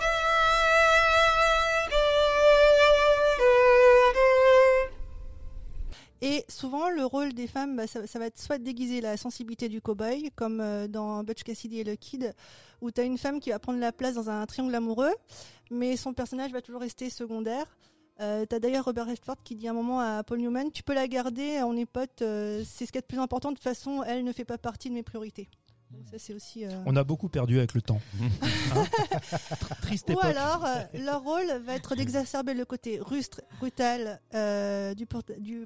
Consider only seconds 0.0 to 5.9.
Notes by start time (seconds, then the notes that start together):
0.00 E5
1.90 D5
3.38 B4
4.14 C5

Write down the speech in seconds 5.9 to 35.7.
Et souvent, le rôle des femmes, bah, ça, va être soit déguiser la sensibilité du cow-boy, comme euh, dans Butch Cassidy et le Kid, où tu as une femme qui va prendre la place dans un triangle amoureux, mais son personnage va toujours rester secondaire. Euh, T'as d'ailleurs Robert Redford qui dit un moment à Paul Newman, tu peux la garder, on est potes, euh, c'est ce qui est le plus important. De toute façon, elle ne fait pas partie de mes priorités. Donc ça, c'est aussi. euh, On a beaucoup perdu avec le temps. Hein Triste Ou époque. alors, euh, leur rôle va être d'exacerber le côté rustre, brutal euh, du, prota- du